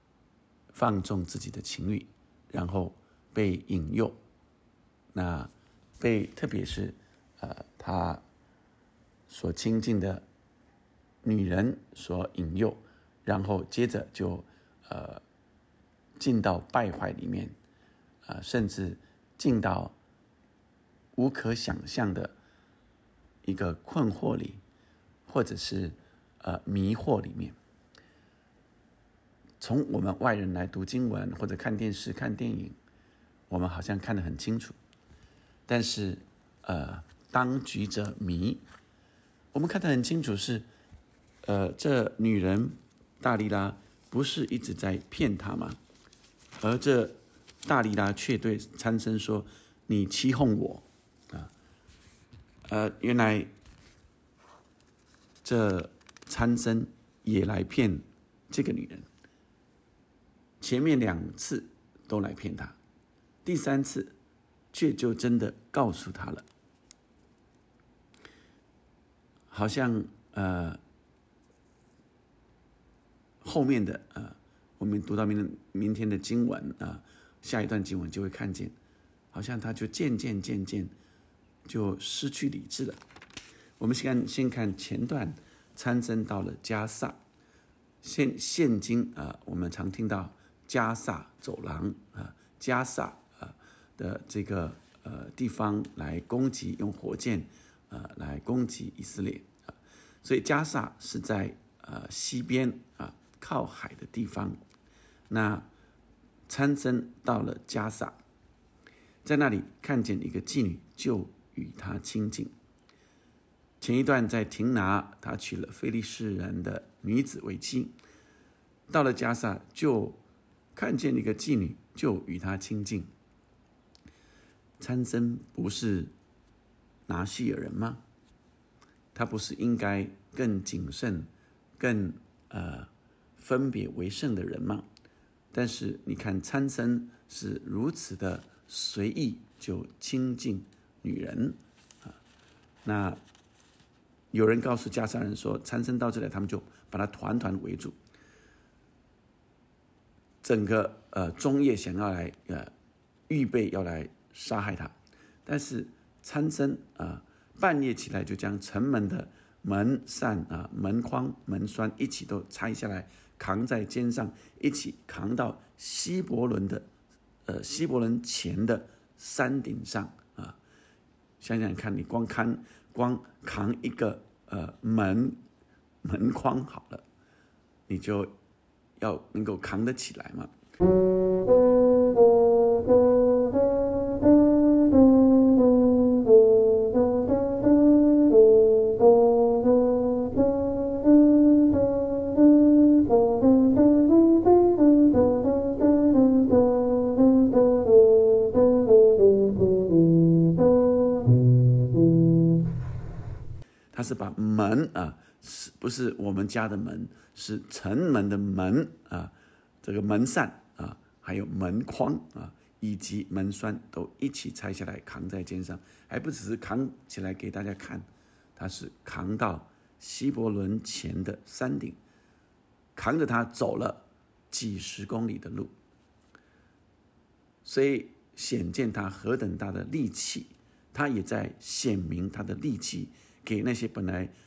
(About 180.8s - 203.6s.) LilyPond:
\new Staff \with { instrumentName = "tuba" } { \time 4/4 \tempo 4 = 88 fis4 b4 ais4 b4 | cis'4 d'4 c'4 b4 | a4 b8 cis'8 d'4 a4 | ais4 b4 cis'4 d'4 |
cis'4 d'4 ais8 c'8 d'8 e'8 | f'8 d'8 b8 cis'8 d'8 c'8 b4 | c'8 b8 a4 b8 a8 g8 fis8 | e4 b4 b,4 e4 | }